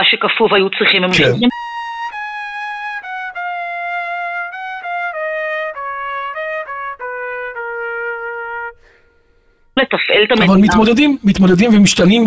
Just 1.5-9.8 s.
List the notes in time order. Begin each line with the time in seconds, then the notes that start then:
1.50 A#5
2.11 G#5
3.02 F#5
3.34 F5
4.51 F#5
4.82 F5
5.13 D#5
5.74 C#5
6.34 D#5
6.66 C#5
6.99 B4
7.55 A#4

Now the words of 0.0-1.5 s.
שקפוא והיו צריכים, הם כן. צריכים